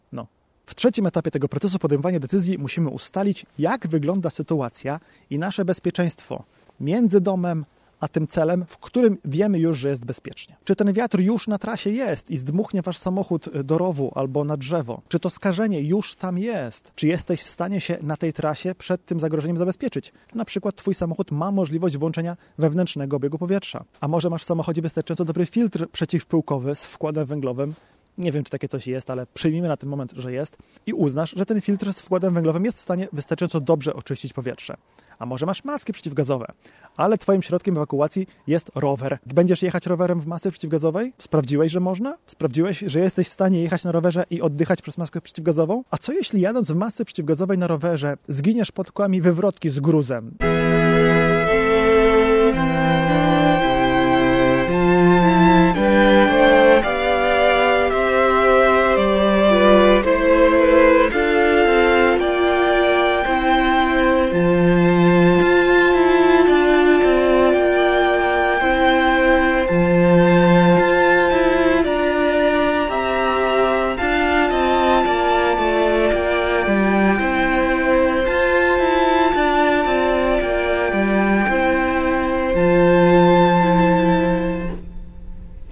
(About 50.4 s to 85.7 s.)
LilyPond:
<<
  \new Staff \with { instrumentName = "violin" } { \time 4/4 \tempo 4 = 56 e''2 g''2 | a''4 g''4 f''4 e''4 | d''4 c''4 f''4 g''4~ | g''4 a''2. |
g''2 a''2 | ais''2 a''2 | g''2 a''2 | g''2 a''2 | }
  \new Staff \with { instrumentName = "violin" } { \time 4/4 gis'4 a'4 c''2~ | c''4 b'8 c''8 d''4 c''4~ | c''8 b'8 c''8 b'8 a'4 d''4 | c''2. d''4~ |
d''4 c''2. | d''4 e''4 f''8 dis''8 d''4~ | d''4 c''2 d''4~ | d''4 c''2. | }
  \new Staff \with { instrumentName = "viola" } { \time 4/4 b4 c'4. d'8 e'4 | f'8 e'8 d'4 g'2~ | g'8 f'8 e'4 f'2 | e'4 f'2.~ |
f'4 e'4 f'2~ | f'4 g'4 f'2~ | f'4 e'4 f'2~ | f'4 e'4 f'4 e'4 | }
  \new Staff \with { instrumentName = "cello" } { \time 4/4 e4 a4 e4 c4 | f4 g8 a8 b4 c'4 | g4 a4 d'8 c'8 ais4 | c'4 f4 f'8 e'8 d'8 c'8 |
ais4 c'4 f4 f'8 e'8 | d'4 c'4 d'8 c'8 ais8 a8 | ais8 g8 c'4 f'8 e'8 d'8 c'8 | ais8 g8 c'4 f2 | }
>>